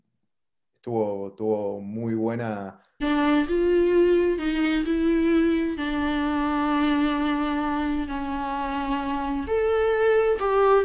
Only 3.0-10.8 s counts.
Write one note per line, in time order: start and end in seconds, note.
3.00 3.47 D4
3.48 4.38 F4
4.38 4.84 D#4
4.85 5.77 E4
5.77 8.07 D4
8.07 9.46 C#4
9.47 10.39 A4
10.39 10.84 G4